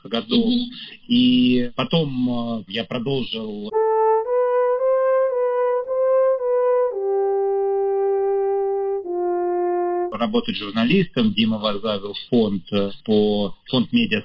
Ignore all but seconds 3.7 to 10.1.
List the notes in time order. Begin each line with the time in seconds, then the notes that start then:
3.71 A4
4.25 B4
4.78 C5
5.29 B4
5.86 C5
6.39 B4
6.91 G4
9.04 F4